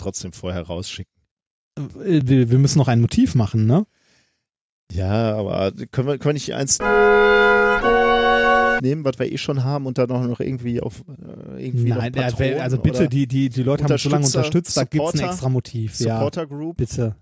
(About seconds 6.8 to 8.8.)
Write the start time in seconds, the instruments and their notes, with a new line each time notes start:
6.80 tuba G#3, trombone G#4, violin B4, oboe F5
7.81 tuba A#3, trombone F#4, violin C#5, oboe F#5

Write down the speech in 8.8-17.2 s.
nehmen, was wir eh schon haben und dann auch noch irgendwie auf äh, irgendwie Nein, ja, Patronen also bitte, die, die, die Leute haben so lange unterstützt, da gibt's ein Supporter, extra Motiv. Ja, Supporter Group. bitte.